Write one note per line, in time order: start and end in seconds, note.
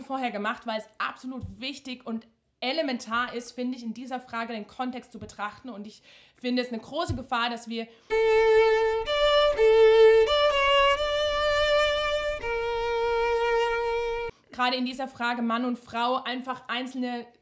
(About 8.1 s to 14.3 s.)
8.10 9.05 A4
9.06 9.53 D5
9.57 10.27 A4
10.27 10.50 D5
10.50 10.96 C#5
10.96 12.39 D5
12.41 14.30 A#4